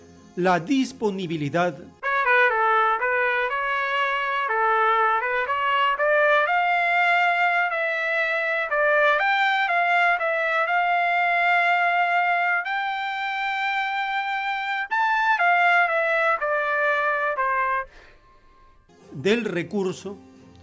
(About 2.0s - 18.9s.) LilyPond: \new Staff \with { instrumentName = "trumpet" } { \time 4/4 \tempo 4 = 121 cis''8 b'8 a'4 b'4 cis''4~ | cis''4 a'4. b'8 cis''4 | d''4 f''2~ f''8 e''8~ | e''4. d''4 g''4 f''8~ |
f''8 e''4 f''2~ f''8~ | f''4. g''2~ g''8~ | g''2 a''4 f''4 | e''4 d''2 c''4 | }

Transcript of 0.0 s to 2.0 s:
La disponibilidad